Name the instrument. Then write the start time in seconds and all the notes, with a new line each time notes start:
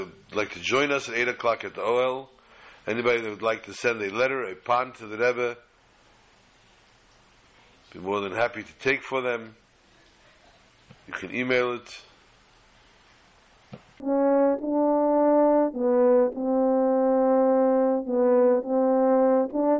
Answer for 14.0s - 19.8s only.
horn
14.00 C#4
14.61 D4
15.73 B3
16.34 C4
18.06 B3
18.62 C4
19.53 D4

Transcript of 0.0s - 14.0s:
would like to join us at eight o'clock at the Ohel, Anybody that would like to send a letter, a pan to the Rebbe, be more than happy to take for them. You can email it.